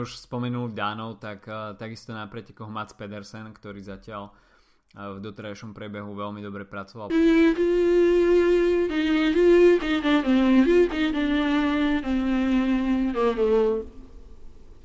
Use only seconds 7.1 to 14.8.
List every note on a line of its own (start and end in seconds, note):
7.10 7.55 E4
7.55 8.89 F4
8.89 9.33 D#4
9.33 9.78 F4
9.81 10.02 D#4
10.02 10.23 D4
10.23 10.65 C4
10.65 10.88 F4
10.92 11.13 D#4
11.13 12.02 D4
12.03 13.14 C4
13.14 13.36 A#3
13.36 13.81 A3